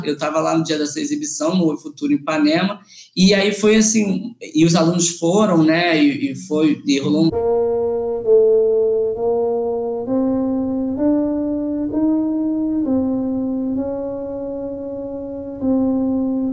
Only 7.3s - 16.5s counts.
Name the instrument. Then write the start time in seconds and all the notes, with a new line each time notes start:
tuba
7.31 A#3
8.24 A3
9.15 A#3
10.06 C4
10.97 D4
11.92 D#4
12.85 C4
13.75 C#4
15.60 C4